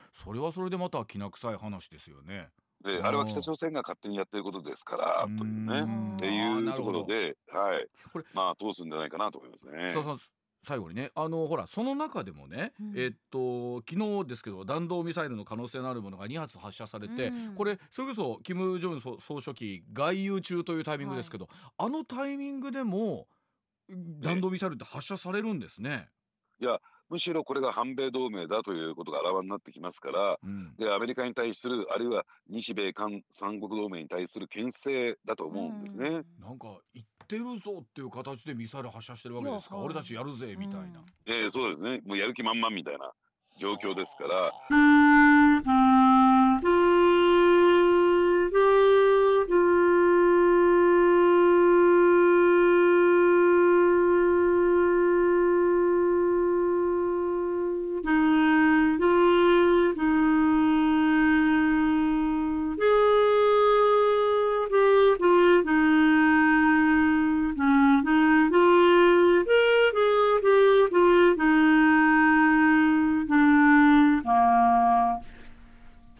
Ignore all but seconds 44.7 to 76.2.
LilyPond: \new Staff \with { instrumentName = "clarinet" } { \time 4/4 \tempo 4 = 63 d'4 c'4 f'2 | g'4 f'2.~ | f'1~ | f'2 dis'4 f'4 |
dis'2. gis'4~ | gis'4 g'8 f'8 dis'2 | cis'8 dis'8 f'4 ais'8 gis'8 g'8 f'8 | dis'2 d'4 ais4 | }